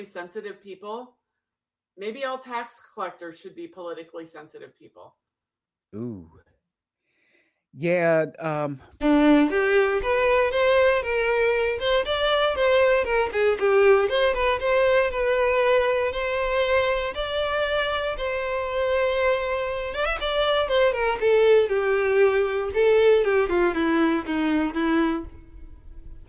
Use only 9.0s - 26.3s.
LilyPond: \new Staff \with { instrumentName = "violin" } { \time 4/4 \tempo 4 = 118 d'4 g'4 b'4 c''4 | ais'4. c''8 d''4 c''4 | ais'8 gis'8 g'4 c''8 b'8 c''4 | b'2 c''2 |
d''2 c''2~ | c''4. d''16 e''16 d''4 c''8 ais'8 | a'4 g'2 a'4 | g'8 f'8 e'4 dis'4 e'4 | }